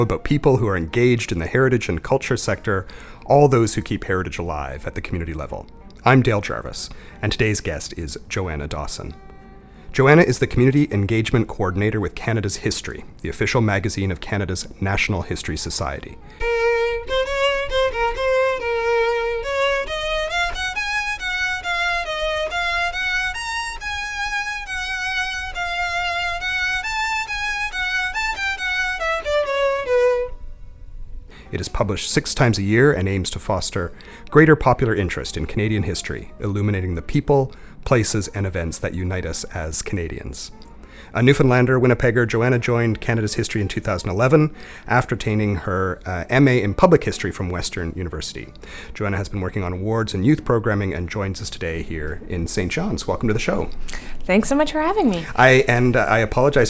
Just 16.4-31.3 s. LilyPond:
\new Staff \with { instrumentName = "violin" } { \time 4/4 \tempo 4 = 138 ais'4. c''8 cis''4 c''8 ais'8 | c''4 ais'2 cis''4 | dis''4 f''8 fis''8 gis''4 fis''4 | f''4 dis''4 f''4 fis''4 |
ais''4 gis''2 fis''4~ | fis''4 f''2 fis''4 | a''4 gis''4 fis''4 a''8 g''8 | fis''4 e''8 d''8 cis''4 b'4 | }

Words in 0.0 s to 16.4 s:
about people who are engaged in the heritage and culture sector, all those who keep heritage alive at the community level. I'm Dale Jarvis, and today's guest is Joanna Dawson. Joanna is the Community Engagement Coordinator with Canada's History, the official magazine of Canada's National History Society.